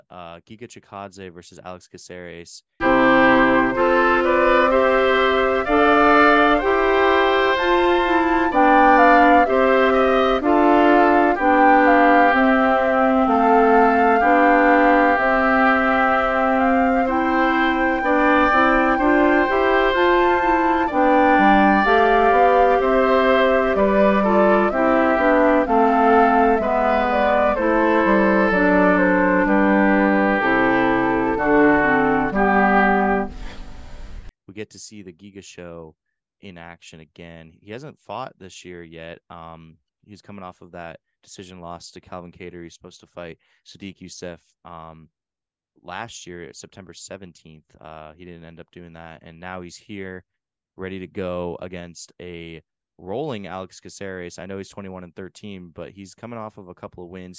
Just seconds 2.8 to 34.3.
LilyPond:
<<
  \new Staff \with { instrumentName = "flute" } { \time 4/4 \tempo 4 = 63 c''4. d''8 e''4 f''4 | g''4 a''4 g''8 f''8 e''4 | f''4 g''8 f''8 e''4 f''4~ | f''4 e''4. f''8 g''4~ |
g''2 a''4 g''4 | f''4 e''4 d''4 e''4 | f''4 e''8 d''8 c''4 d''8 c''8 | b'4 a'2 g'4 | }
  \new Staff \with { instrumentName = "oboe" } { \time 4/4 g'4 a'8 b'8 c''4 d''4 | c''2 d''4 c''8 dis''8 | a'4 g'2 a'4 | g'2. c''4 |
d''4 c''2 d''4~ | d''4 c''4 b'8 a'8 g'4 | a'4 b'4 a'2 | g'2 fis'4 g'4 | }
  \new Staff \with { instrumentName = "clarinet" } { \time 4/4 e'4 f'4 g'4 a'4 | g'4 f'8 e'8 d'4 g'4 | f'4 d'4 c'2 | d'4 c'2 e'4 |
d'8 e'8 f'8 g'8 f'8 e'8 d'4 | g'2~ g'8 f'8 e'8 d'8 | c'4 b4 e'4 d'4~ | d'4 e'4 d'8 c'8 b4 | }
  \new Staff \with { instrumentName = "bassoon" } { \time 4/4 c4 c'2 d'4 | e'4 f'4 b4 c'4 | d'4 b4 c'4 a4 | b4 c'2. |
b8 c'8 d'8 e'8 f'4 b8 g8 | a8 b8 c'4 g4 c'8 b8 | a4 gis4 a8 g8 fis4 | g4 c4 d4 g4 | }
>>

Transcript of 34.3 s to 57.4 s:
We get to see the Giga show in action again. He hasn't fought this year yet. Um, he's coming off of that decision loss to Calvin Kattar. He's supposed to fight Sodiq Yusuff um last year, September 17th. Uh, he didn't end up doing that, and now he's here, ready to go against a rolling Alex Caceres. I know he's 21 and 13, but he's coming off of a couple of wins.